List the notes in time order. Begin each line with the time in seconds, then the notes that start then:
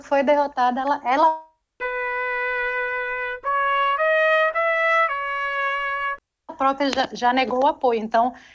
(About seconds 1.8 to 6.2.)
1.80 B4
3.43 C#5
3.97 D#5
4.54 E5
5.08 C#5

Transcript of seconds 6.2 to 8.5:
própria já, já negou o apoio. Então,